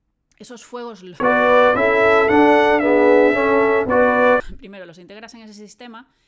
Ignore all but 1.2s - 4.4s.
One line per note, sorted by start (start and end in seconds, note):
1.20 1.73 B3
1.20 1.75 F#4
1.20 1.77 B4
1.20 1.75 D5
1.75 2.28 C#4
1.75 2.28 E4
1.75 2.82 A4
1.75 2.28 E5
2.28 2.81 D4
2.28 3.32 D4
2.28 2.79 F#5
2.79 3.33 B3
2.79 3.34 G#4
2.79 3.85 E5
3.32 3.85 C#4
3.32 3.86 C#4
3.32 3.87 A4
3.86 4.39 B3
3.86 4.40 F#4
3.86 4.40 B4
3.86 4.40 D5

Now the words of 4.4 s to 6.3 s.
primero los integras en ese sistema